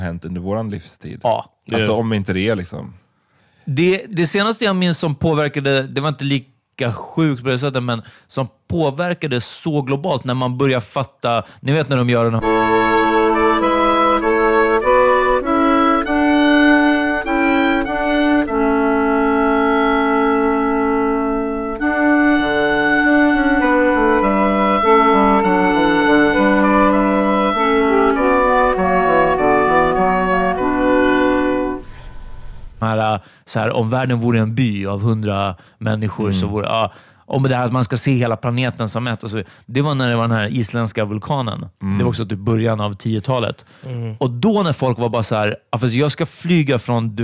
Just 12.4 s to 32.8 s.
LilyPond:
<<
  \new Staff \with { instrumentName = "oboe" } { \time 4/4 \tempo 4 = 99 cis''4. d''8 e''4 cis''4 | d''4 e''4 fis''2 | g''4 fis''4 e''2~ | e''2.~ e''8 fis''8~ |
fis''2.~ fis''8 e''8~ | e''4. fis''2 d''8 | e''2 d''4 cis''4 | d''4 cis''4 b'2 | }
  \new Staff \with { instrumentName = "saxophone" } { \time 4/4 a'2 b'4 a'4 | b'4 a'2.~ | a'1~ | a'1~ |
a'2~ a'8 b'4.~ | b'8 a'2~ a'8 b'4~ | b'4 a'8 g'8 fis'2~ | fis'1 | }
  \new Staff \with { instrumentName = "clarinet" } { \time 4/4 e'1 | fis'4 e'4 d'2 | e'4 d'4 cis'2~ | cis'2.~ cis'8 d'8~ |
d'1~ | d'8 cis'4 d'2~ d'8~ | d'4 cis'4. b8 ais4 | b4. ais8 d'2 | }
  \new Staff \with { instrumentName = "bassoon" } { \time 4/4 a,4 a4 gis4 a4 | b4 cis'4 d'2 | cis'4 d'4 a2~ | a2.~ a8 d'8~ |
d'8 d4 d'8 cis'8 b8 a8 g8~ | g8 a8 g8 fis8 e8 d8 g4~ | g4 a4 b4 fis8 e8 | d8 e8 fis4 b,2 | }
>>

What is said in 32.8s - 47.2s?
här, så här om världen vore en by av hundra människor, så vore, ja, om det här att man ska se hela planeten som ett. Och så, det var när det var den här isländska vulkanen. Det var också typ början av 10-talet. Och då när folk var bara så här, "Ja, fast jag ska flyga från du